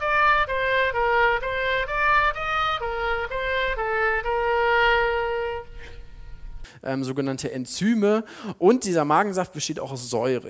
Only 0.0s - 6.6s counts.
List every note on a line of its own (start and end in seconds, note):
0.00 0.47 D5
0.47 0.93 C5
0.93 1.40 A#4
1.41 1.87 C5
1.87 2.34 D5
2.34 2.80 D#5
2.80 3.27 A#4
3.30 3.76 C5
3.76 4.23 A4
4.24 5.64 A#4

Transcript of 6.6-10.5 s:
ähm, sogenannte Enzyme. Und dieser Magensaft besteht auch aus Säure.